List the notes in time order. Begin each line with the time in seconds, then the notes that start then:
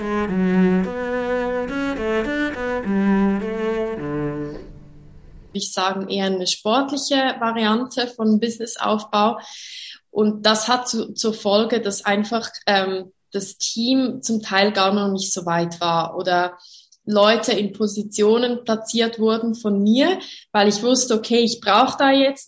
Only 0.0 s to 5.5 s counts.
0.00 G#3
0.28 F#3
0.84 B3
1.69 C#4
1.96 A3
2.24 D4
2.54 B3
2.85 G3
3.40 A3
3.97 D3